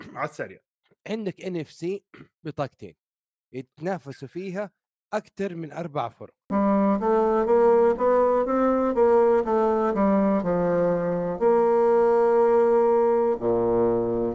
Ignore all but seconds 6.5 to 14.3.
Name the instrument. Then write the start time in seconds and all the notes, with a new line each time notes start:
bassoon
6.50 G3
6.99 A3
7.45 A#3
7.97 B3
8.45 C4
8.94 A#3
9.44 A3
9.94 G3
10.43 F3
11.39 A#3
13.39 A#2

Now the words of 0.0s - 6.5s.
على السريع. عندك NFC بطاقتين يتنافسوا فيها أكثر من أربع فرق.